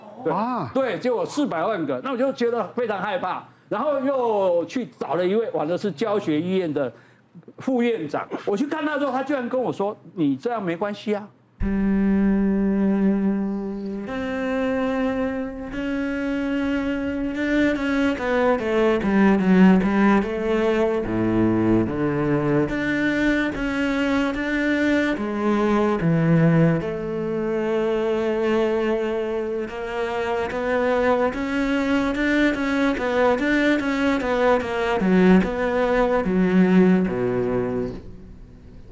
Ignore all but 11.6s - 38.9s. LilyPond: \new Staff \with { instrumentName = "cello" } { \time 4/4 \tempo 4 = 73 g2. c'4~ | c'4 cis'2 d'8 cis'8 | b8 a8 g8 fis8 g8 a4 a,8~ | a,8 d4 d'4 cis'4 d'8~ |
d'8 gis4 e4 a4.~ | a2 ais4 b4 | cis'4 d'8 cis'8 b8 d'8 cis'8 b8 | ais8 fis8 b4 fis4 b,4 | }